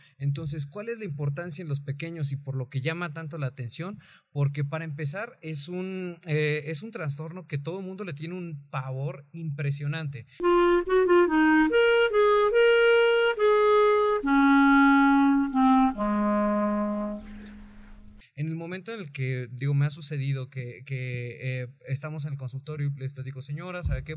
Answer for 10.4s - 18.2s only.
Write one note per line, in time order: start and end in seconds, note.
10.40 10.82 F4
10.86 11.06 F#4
11.06 11.27 F4
11.27 11.69 D#4
11.69 12.10 A#4
12.10 12.51 G#4
12.51 13.35 A#4
13.36 14.20 G#4
14.23 15.49 C#4
15.50 15.92 C4
15.94 17.21 G#3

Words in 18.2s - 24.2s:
En el momento en el que, digo, me ha sucedido que, que eh, estamos en el consultorio y les platico, señora, ¿sabe qué?